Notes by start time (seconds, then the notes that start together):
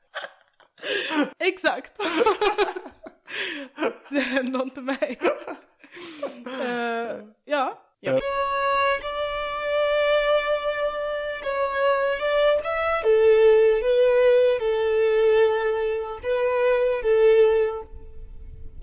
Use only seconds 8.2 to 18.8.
8.20 C#5
9.02 D5
11.43 C#5
12.19 D5
12.64 E5
13.03 A4
13.81 B4
14.59 A4
16.23 B4
17.02 A4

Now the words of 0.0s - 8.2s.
Exakt. det händer inte mig. Eh, ja, jag Eh.